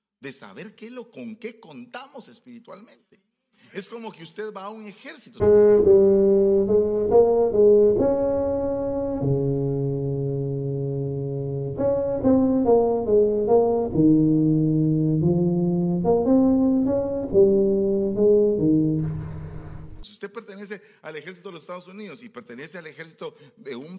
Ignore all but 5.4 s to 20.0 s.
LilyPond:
\new Staff \with { instrumentName = "tuba" } { \time 4/4 \tempo 4 = 141 gis4 g2 gis4 | ais4 gis4 cis'2~ | cis'4 cis2.~ | cis2. cis'4 |
c'4 ais4 gis4 ais4 | dis2. f4~ | f4 ais8 c'4. cis'4 | g2 gis4 dis4 | }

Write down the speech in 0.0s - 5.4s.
de saber qué lo con qué contamos espiritualmente. Es como que usted va a un ejército.